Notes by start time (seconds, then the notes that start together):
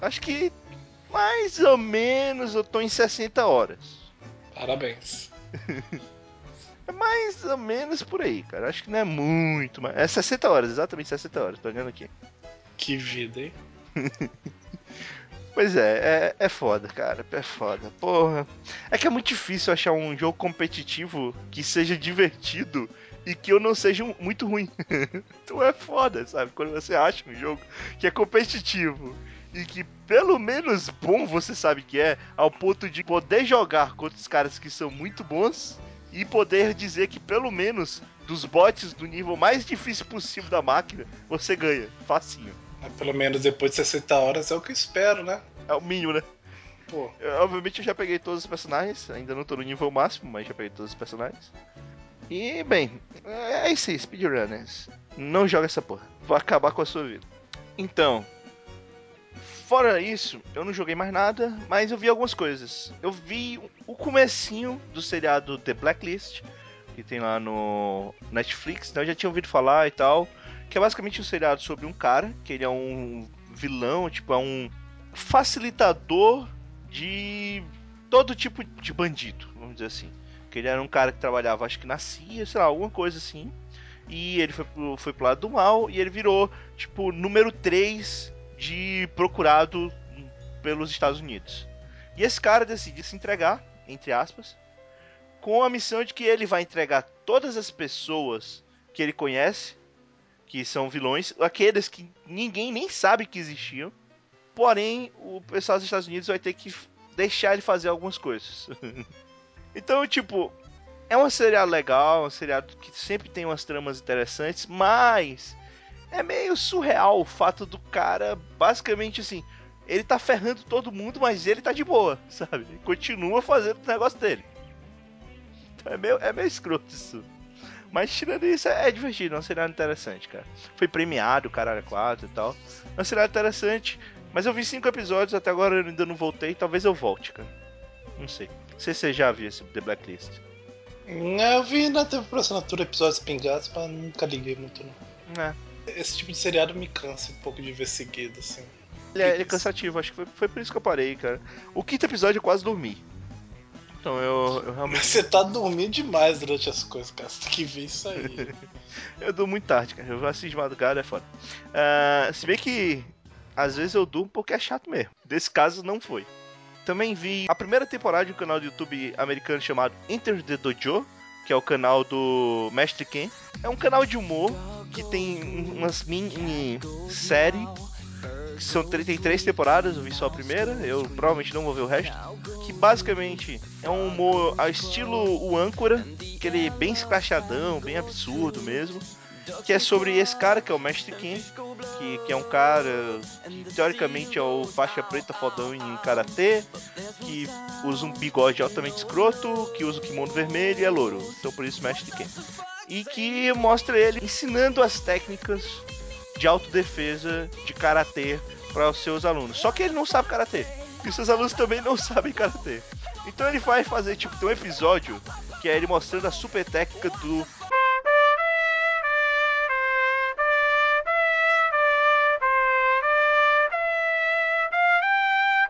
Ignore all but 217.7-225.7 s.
217.70 C5
218.05 D5
218.37 E5
219.02 D5
219.68 C5
220.37 D5
221.05 E5
221.71 D5
222.41 C5
223.02 D5
223.71 E5
224.71 F5
225.01 G5